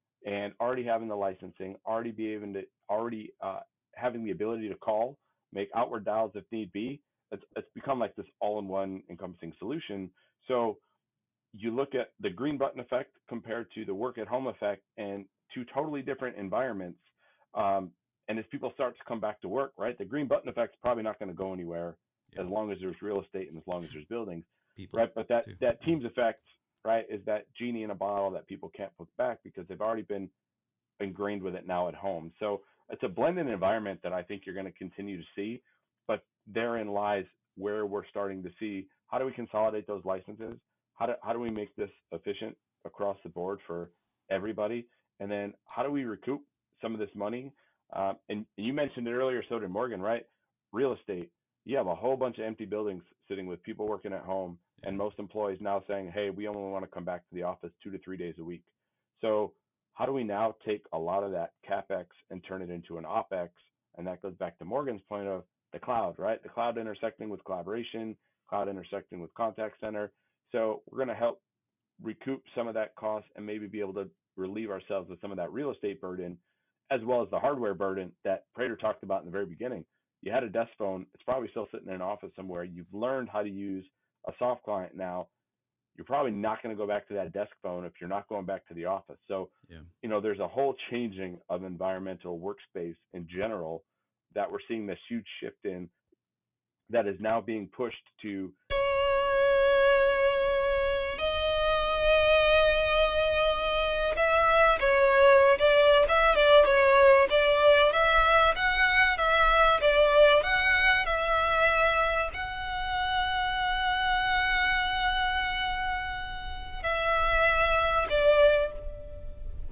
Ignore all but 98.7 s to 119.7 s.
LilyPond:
\new Staff \with { instrumentName = "violin" } { \time 4/4 \tempo 4 = 96 cis''1 | dis''1~ | dis''8. e''4 cis''4~ cis''16 d''8. e''16~ | e''16 d''8 cis''4 d''4 e''4 fis''16~ |
fis''8. e''4 d''4 fis''4 e''16~ | e''4.~ e''16 fis''2~ fis''16~ | fis''1~ | fis''4 e''2 d''4 | }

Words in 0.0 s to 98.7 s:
and already having the licensing, already be able to already uh, having the ability to call, make outward dials if need be. It's, it's become like this all-in-one encompassing solution. So you look at the green button effect compared to the work at home effect and two totally different environments. Um, and as people start to come back to work, right, the green button effect is probably not going to go anywhere yeah. as long as there's real estate and as long as there's buildings, people right? But that too. that teams effect right, is that genie in a bottle that people can't put back because they've already been ingrained with it now at home. So it's a blended environment that I think you're going to continue to see, but therein lies where we're starting to see how do we consolidate those licenses? How do, how do we make this efficient across the board for everybody? And then how do we recoup some of this money? Um, and, and you mentioned it earlier, so did Morgan, right? Real estate. You have a whole bunch of empty buildings sitting with people working at home and most employees now saying, hey, we only want to come back to the office two to three days a week. So how do we now take a lot of that capex and turn it into an opex? And that goes back to Morgan's point of the cloud, right? The cloud intersecting with collaboration, cloud intersecting with contact center. So we're going to help recoup some of that cost and maybe be able to relieve ourselves of some of that real estate burden, as well as the hardware burden that Prater talked about in the very beginning. You had a desk phone, it's probably still sitting in an office somewhere. You've learned how to use a soft client now. You're probably not going to go back to that desk phone if you're not going back to the office. So, yeah. you know, there's a whole changing of environmental workspace in general that we're seeing this huge shift in that is now being pushed to